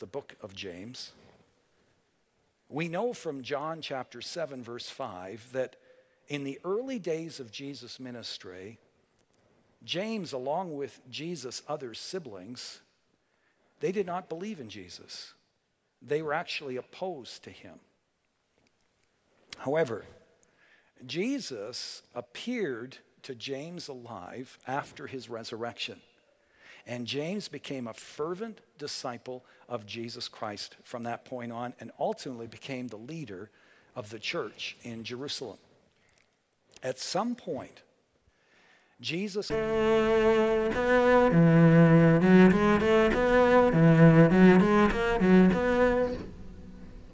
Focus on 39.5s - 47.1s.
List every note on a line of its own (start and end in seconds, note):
39.50 40.70 A3
40.74 41.31 B3
41.31 42.20 E3
42.20 42.50 F#3
42.51 42.80 G#3
42.80 43.10 A3
43.13 43.72 B3
43.72 44.30 E3
44.30 44.60 F#3
44.60 44.90 G#3
44.91 45.20 A#3
45.20 45.50 F#3
45.53 46.13 B3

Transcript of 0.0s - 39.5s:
the book of James. We know from John chapter 7, verse 5, that in the early days of Jesus' ministry, James, along with Jesus' other siblings, they did not believe in Jesus. They were actually opposed to him. However, Jesus appeared to James alive after his resurrection. And James became a fervent disciple of Jesus Christ from that point on and ultimately became the leader of the church in Jerusalem. At some point, Jesus